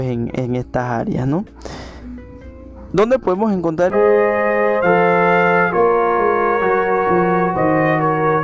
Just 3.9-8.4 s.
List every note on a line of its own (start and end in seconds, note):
3.90 4.82 G#3
3.90 4.81 G#4
3.90 5.71 C5
3.90 4.81 D#5
4.81 5.73 F3
4.81 5.71 A4
4.81 5.72 F5
5.71 6.17 A#3
5.71 6.61 F4
5.71 7.53 A#4
5.71 7.54 C#5
6.17 6.61 G#3
6.61 7.06 F#3
6.61 8.42 F#4
7.08 7.54 F3
7.53 8.43 D#3
7.53 7.98 C5
7.53 7.99 D#5
7.99 8.43 A#4
7.99 8.43 C#5